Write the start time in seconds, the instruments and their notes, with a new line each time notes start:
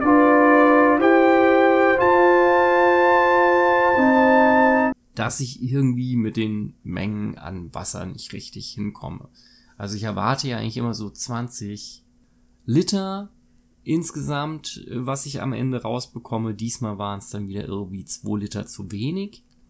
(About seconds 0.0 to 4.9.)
0.00 tuba D4, trombone F4, horn B4, trumpet D5
0.97 tuba E4, trombone G4, horn C5, trumpet G5
1.97 trombone F4, tuba F4, trumpet A5
3.96 tuba C4, trombone D#4